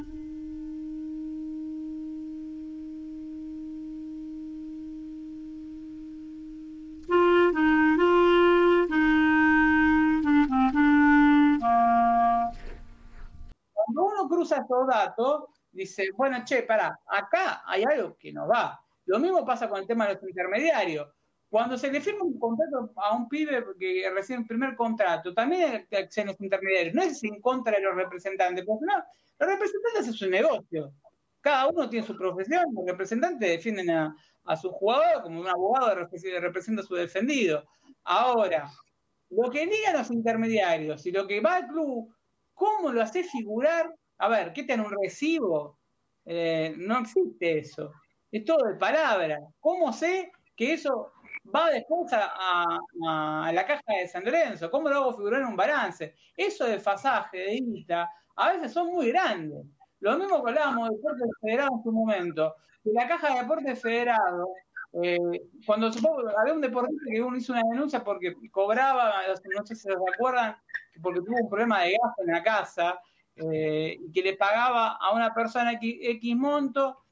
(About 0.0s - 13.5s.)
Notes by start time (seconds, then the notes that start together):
0.00 D#4
7.08 F4
7.52 D#4
7.97 F4
8.88 D#4
10.23 D4
10.48 C4
10.72 D4
11.60 A#3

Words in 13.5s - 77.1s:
cuando uno cruza estos datos, dice, bueno, che, pará, acá hay algo que no va. Lo mismo pasa con el tema de los intermediarios. Cuando se le firma un contrato a un pibe que recibe un primer contrato, también hay acciones intermediarios. No es en contra de los representantes, porque no, los representantes es su negocio. Cada uno tiene su profesión, los representantes defienden a, su jugador como un abogado representa a su defendido. Ahora, lo que digan los intermediarios y lo que va al club, ¿cómo lo hace figurar a ver, ¿qué tiene un recibo? Eh, no existe eso. Es todo de palabra. ¿Cómo sé que eso va después a, la caja de San Lorenzo? ¿Cómo lo hago figurar en un balance? Eso de fasaje, de ITA, a veces son muy grandes. Lo mismo que hablábamos de deportes federado en su momento, que la caja de deportes federado, eh, cuando supongo, había un deportista que uno hizo una denuncia porque cobraba, no sé si se acuerdan, porque tuvo un problema de gasto en la casa, eh, que le pagaba a una persona X, monto